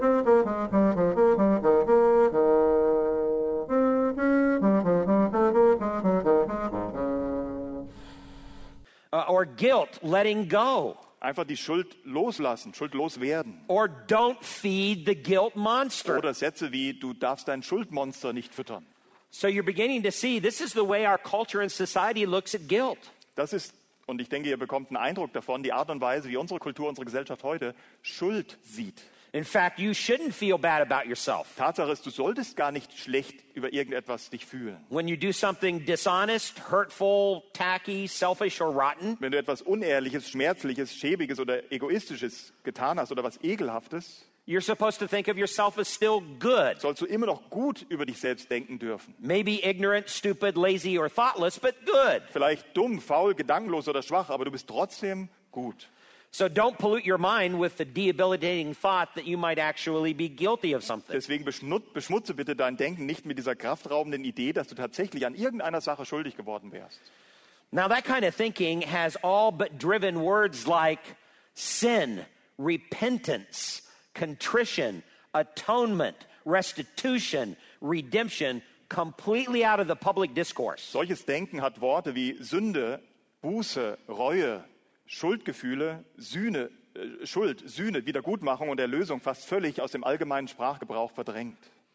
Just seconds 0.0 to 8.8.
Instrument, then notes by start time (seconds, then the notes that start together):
bassoon
0.00 C4
0.25 A#3
0.44 G#3
0.72 G3
0.95 F3
1.15 A#3
1.37 G3
1.62 D#3
1.86 A#3
2.31 D#3
3.67 C4
4.16 C#4
4.60 G3
4.83 F3
5.06 G3
5.32 A3
5.52 A#3
5.79 G#3
6.02 F#3
6.23 D#3
6.47 G#3
6.71 G#2
6.92 C#3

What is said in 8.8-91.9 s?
uh, or guilt, letting go. Einfach die Schuld loslassen, schuldlos werden. Or don't feed the guilt monster. Oder Sätze wie, du darfst dein Schuldmonster nicht füttern. So you're beginning to see this is the way our culture and society looks at guilt. Das ist, und ich denke, ihr bekommt einen Eindruck davon, die Art und Weise, wie unsere Kultur, unsere Gesellschaft heute Schuld sieht. In fact, you shouldn't feel bad about yourself. Tatsache ist, du solltest gar nicht schlecht über irgendetwas dich fühlen. When you do something dishonest, hurtful, tacky, selfish, or rotten, Wenn du etwas Unehrliches, Schmerzliches, Schäbiges oder Egoistisches getan hast oder was Ekelhaftes, you're supposed to think of yourself as still good. sollst du immer noch gut über dich selbst denken dürfen. Maybe ignorant, stupid, lazy, or thoughtless, but good. Vielleicht dumm, faul, gedankenlos oder schwach, aber du bist trotzdem gut. So don't pollute your mind with the debilitating thought that you might actually be guilty of something. Deswegen beschmutze bitte dein Denken nicht mit dieser kraftraubenden Idee, dass du tatsächlich an irgendeiner Sache schuldig geworden wärst. Now, that kind of thinking has all but driven words like sin, repentance, contrition, atonement, restitution, redemption completely out of the public discourse. Solches Denken hat Worte wie Sünde, Buße, Reue, Schuldgefühle, Sühne, äh, Schuld, Sühne, Wiedergutmachung und Erlösung fast völlig aus dem allgemeinen Sprachgebrauch verdrängt.